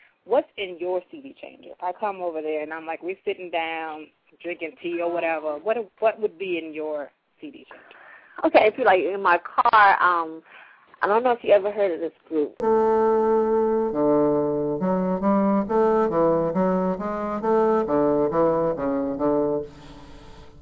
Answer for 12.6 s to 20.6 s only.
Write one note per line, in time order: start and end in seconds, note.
12.60 13.91 A3
13.92 14.79 D3
14.79 15.20 F#3
15.20 15.64 G3
15.68 16.09 A3
16.09 16.53 E3
16.53 16.97 F#3
16.98 17.41 G#3
17.41 17.85 A3
17.86 18.30 D3
18.30 18.74 E3
18.76 19.17 C#3
19.17 19.61 D3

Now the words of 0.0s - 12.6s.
What's in your CD changer? If I come over there and I'm like, we're sitting down drinking tea or whatever, what what would be in your CD changer? Okay, if you're like in my car, um, I don't know if you ever heard of this group.